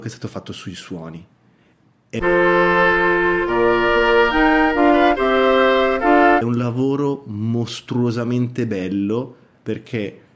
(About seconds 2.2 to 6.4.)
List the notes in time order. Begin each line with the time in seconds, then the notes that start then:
2.20 F3 F4 A4 C5
3.46 A#2 A#4 D5
3.93 A#3
4.30 D#4 G5
4.73 D4 F4 F5
4.92 B4
5.15 C4 G4 C5 E5
5.99 D4 F4 A4 F5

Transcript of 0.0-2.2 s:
che è stato fatto sui suoni. È